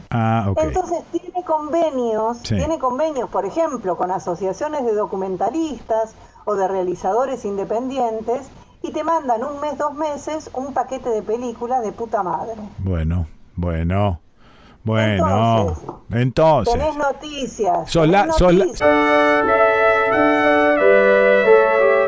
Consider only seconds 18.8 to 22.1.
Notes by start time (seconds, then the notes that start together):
18.80 D4 A4 D5 F#5
19.45 C#4 E5
20.11 D4 F#5
20.44 D5
20.77 G3 B4 E5
21.42 A3 A4 C#5
21.79 G4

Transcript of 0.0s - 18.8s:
Ah, ok. Entonces tiene convenios, Sí. tiene convenios, por ejemplo, con asociaciones de documentalistas o de realizadores independientes y te mandan un mes, dos meses un paquete de películas de puta madre. Bueno, bueno. Bueno. Entonces. Tenés noticias. Sos, tenés la- sos la- noticias.